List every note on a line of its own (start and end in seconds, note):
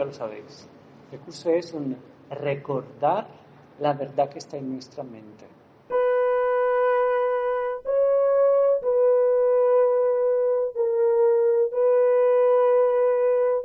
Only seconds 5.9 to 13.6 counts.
5.90 7.83 B4
7.85 8.82 C#5
8.82 10.75 B4
10.75 11.72 A#4
11.72 13.64 B4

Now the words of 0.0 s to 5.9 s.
lo sabéis. El curso es un recordar la verdad que está en nuestra mente,